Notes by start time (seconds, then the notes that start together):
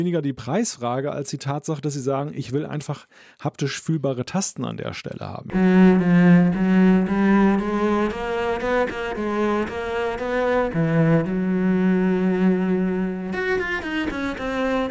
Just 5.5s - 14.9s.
5.53 F#3
5.99 F3
6.54 F#3
7.07 G3
7.59 G#3
8.11 A#3
8.60 B3
8.90 A#3
9.15 G#3
9.68 A#3
10.19 B3
10.73 E3
11.24 F#3
13.33 F#4
13.59 F4
13.82 D#4
14.10 C#4
14.38 C4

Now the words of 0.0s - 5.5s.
weniger die Preisfrage als die Tatsache, dass sie sagen, ich will einfach haptisch fühlbare Tasten an der Stelle haben.